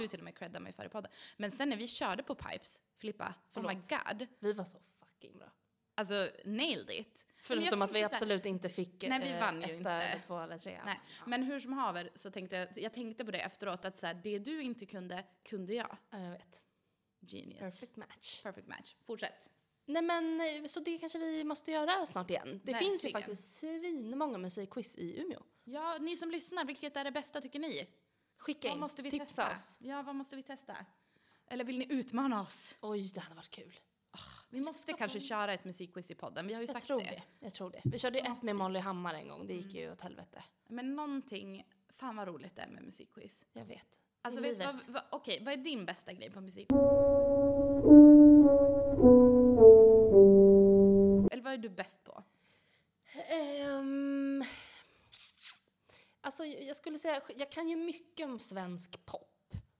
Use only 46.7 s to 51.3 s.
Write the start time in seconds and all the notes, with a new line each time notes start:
46.70 C#4
47.87 D4
48.40 C#4
49.02 B3
49.56 A3
50.11 G3